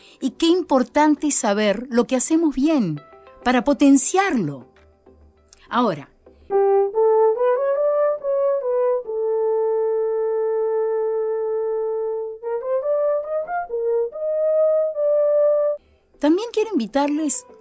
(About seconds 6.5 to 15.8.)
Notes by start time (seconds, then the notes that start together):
6.50 G4
6.93 A4
7.35 B4
7.56 C#5
7.76 D5
8.21 C#5
8.61 B4
9.05 A4
12.42 A#4
12.61 C5
12.82 D5
13.24 D#5
13.46 F5
13.69 A#4
14.12 D#5
14.94 D5